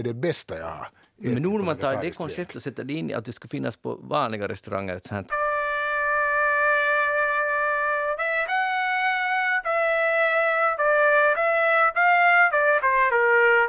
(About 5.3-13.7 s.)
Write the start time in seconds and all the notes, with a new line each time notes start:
5.30 D5
8.17 E5
8.47 F#5
9.64 E5
10.77 D5
11.36 E5
11.95 F5
12.51 D5
12.82 C5
13.11 A#4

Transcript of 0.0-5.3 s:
är det bästa jag har Men nu när man tar det konceptet och sätter det in att det ska finnas på vanliga restauranger, ett sånt